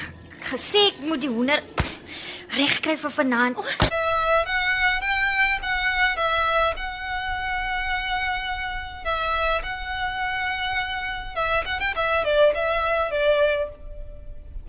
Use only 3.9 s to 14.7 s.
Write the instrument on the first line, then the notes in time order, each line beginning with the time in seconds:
violin
3.90 E5
4.45 F#5
5.01 G5
5.62 F#5
6.16 E5
6.76 F#5
9.04 E5
9.62 F#5
11.35 E5
11.65 F#5
11.79 G5
11.96 E5
12.24 D5
12.54 E5
13.11 D5